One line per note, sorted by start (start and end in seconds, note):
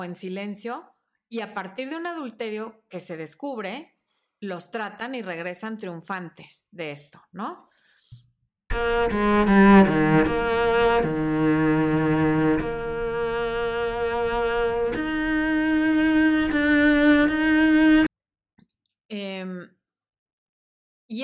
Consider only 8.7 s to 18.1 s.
8.71 9.10 A#3
9.11 9.47 G#3
9.47 9.86 G3
9.87 10.25 D#3
10.26 11.03 A#3
11.03 12.59 D#3
12.59 14.93 A#3
14.94 16.50 D#4
16.51 17.28 D4
17.28 18.06 D#4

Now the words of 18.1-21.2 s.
Em, y